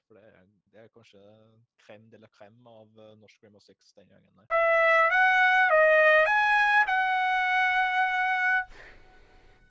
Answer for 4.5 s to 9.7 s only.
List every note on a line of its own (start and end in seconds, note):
4.50 5.10 E5
5.10 5.70 F#5
5.70 6.25 D#5
6.25 6.85 G#5
6.86 8.66 F#5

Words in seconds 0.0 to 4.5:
for det er, det er kanskje krem de la krem av Norsk norsk of Six den gjengen der.